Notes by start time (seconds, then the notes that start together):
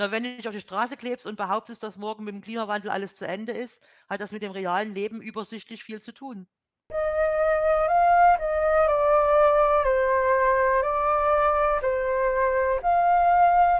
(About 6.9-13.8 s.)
6.90 D#5
7.88 F5
8.38 D#5
8.87 D5
9.84 C5
10.82 D5
11.81 C5
12.82 F5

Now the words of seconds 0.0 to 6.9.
Na, wenn du dich auf die Straße klebst und behauptest, dass morgen mit dem Klimawandel alles zu Ende ist, hat das mit dem realen Leben übersichtlich viel zu tun.